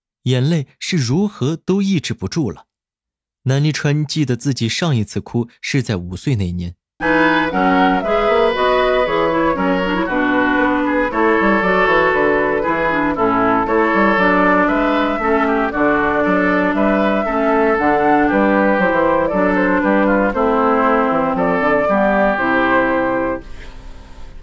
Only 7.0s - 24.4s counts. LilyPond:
<<
  \new Staff \with { instrumentName = "flute" } { \time 4/4 \tempo 4 = 117 gis''4 fis''4 e''4 dis''4 | cis''2 b'2 | cis''4 d''8 cis''8 b'2 | a'4 cis''4 d''4 e''4~ |
e''4 d''2 e''4~ | e''4 fis''4 b'4 c''4 | d''8 c''8 b'4 c''2 | d''2 c''2 | }
  \new Staff \with { instrumentName = "oboe" } { \time 4/4 b'4 ais'4 b'2~ | b'4 ais'4 fis'4. gis'8 | a'2. gis'4 | e'4 a'2 b'4 |
a'8 g'8 fis'4 a'4 b'4 | a'2 g'2 | a'4 g'8 f'8 e'2 | a'4 g'2. | }
  \new Staff \with { instrumentName = "clarinet" } { \time 4/4 dis'4 cis'4 gis'4 fis'4 | gis'8 e'8 cis'8 d'16 e'16 d'2 | e'4 fis'2 e'8 d'8 | cis'4 e'4 d'2 |
cis'4 d'2. | cis'4 d'2 e'4 | d'2 c'2~ | c'4 b4 e'2 | }
  \new Staff \with { instrumentName = "bassoon" } { \time 4/4 e4 fis4 gis8 ais8 b4 | e4 fis4 b,4 b4 | a8 g8 fis8 e8 d4 e4 | a,4 a8 g8 fis4 gis4 |
a4 d4 fis4 g4 | a4 d4 g4 fis16 e8. | fis4 g4 a4. e8 | f8 d8 g4 c2 | }
>>